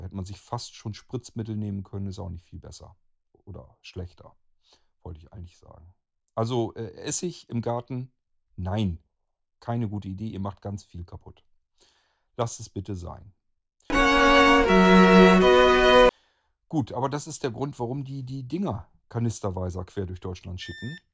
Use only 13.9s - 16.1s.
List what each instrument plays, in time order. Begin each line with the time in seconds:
13.90 cello A#3, viola C#4, violin C#5 F#5
14.63 cello F#3, viola F#4, violin A#4 E5
15.40 cello B3, violin B4 D#5